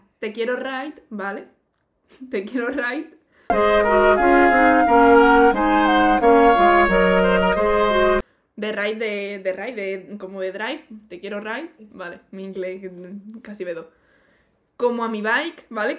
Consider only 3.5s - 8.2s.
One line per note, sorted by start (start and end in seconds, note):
3.50 4.18 G#3
3.50 3.85 G#4
3.50 3.83 C5
3.50 4.16 D#5
3.83 4.18 F#4
3.83 4.15 A#4
4.15 4.50 C#4
4.15 4.52 F4
4.15 4.83 G#4
4.15 5.17 F5
4.50 4.84 C4
4.50 4.86 D#4
4.86 5.52 A#3
4.86 5.53 C#4
4.86 5.54 A#4
5.19 5.52 F#5
5.52 6.19 G#3
5.52 6.19 D#4
5.52 6.21 C5
5.52 5.86 G#5
5.86 6.19 F#5
6.19 6.54 A#3
6.19 6.53 C#4
6.19 7.22 C#5
6.19 6.87 F5
6.55 6.88 G#3
6.55 6.88 F4
6.88 7.55 F#3
6.88 7.56 A#4
6.88 8.21 D#5
7.22 7.39 C5
7.41 7.55 A#4
7.55 8.21 G#3
7.55 7.90 G#4
7.55 8.21 C5
7.90 8.21 F#4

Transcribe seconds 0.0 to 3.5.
te quiero right, ¿vale? Te quiero right,